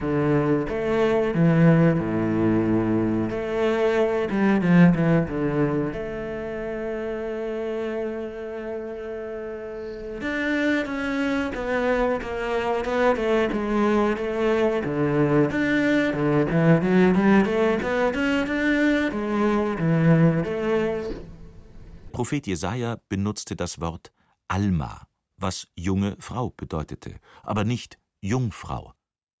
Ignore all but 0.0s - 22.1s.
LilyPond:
\new Staff \with { instrumentName = "cello" } { \time 4/4 \tempo 4 = 91 d4 a4 e4 a,4~ | a,4 a4. g8 f8 e8 | d4 a2.~ | a2.~ a8 d'8~ |
d'8 cis'4 b4 ais4 b8 | a8 gis4 a4 d4 d'8~ | d'8 d8 e8 fis8 g8 a8 b8 cis'8 | d'4 gis4 e4 a4 | }